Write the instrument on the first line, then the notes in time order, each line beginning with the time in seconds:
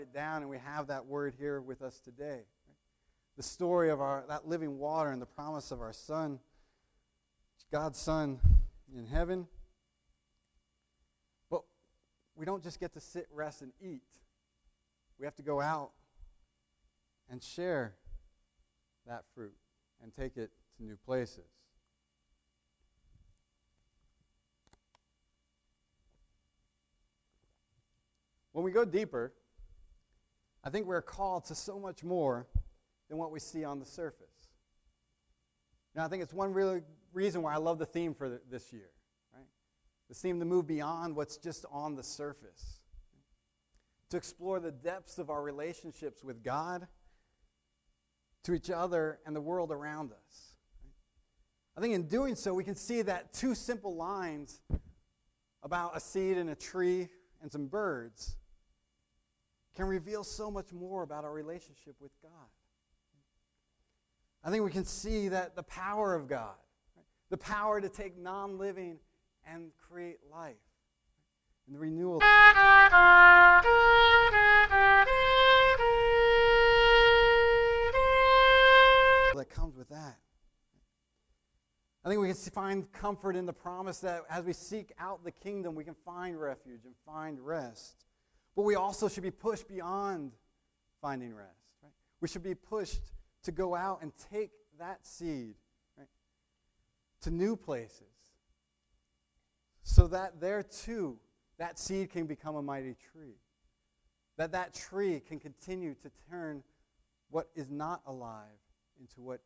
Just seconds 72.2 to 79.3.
oboe
72.20 G#4
72.54 G4
72.91 F4
73.64 A#4
74.31 G#4
74.70 G4
75.05 C5
75.78 A#4
77.93 C5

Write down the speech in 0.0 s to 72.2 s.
it down, and we have that word here with us today. Right? The story of our, that living water and the promise of our Son, God's Son in heaven. But we don't just get to sit, rest, and eat. We have to go out and share that fruit and take it to new places. When we go deeper, I think we're called to so much more than what we see on the surface. Now, I think it's one really reason why I love the theme for this year, right? The theme to move beyond what's just on the surface, to explore the depths of our relationships with God, to each other, and the world around us. I think in doing so, we can see that two simple lines about a seed and a tree and some birds can reveal so much more about our relationship with God. I think we can see that the power of God, right? the power to take non living and create life, and the renewal